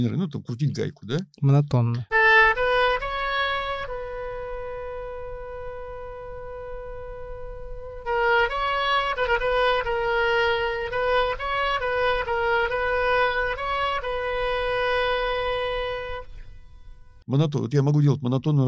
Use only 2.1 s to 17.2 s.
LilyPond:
\new Staff \with { instrumentName = "oboe" } { \time 4/4 \tempo 4 = 136 a'4 b'4 cis''2 | b'1~ | b'1~ | b'4. ais'4 cis''4. |
b'16 ais'16 b'4 ais'2~ ais'8 | b'4 cis''4 b'4 ais'4 | b'2 cis''4 b'4~ | b'1 | }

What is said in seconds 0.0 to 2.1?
не нравится, ну, там, крутить гайку, да. Монотонно.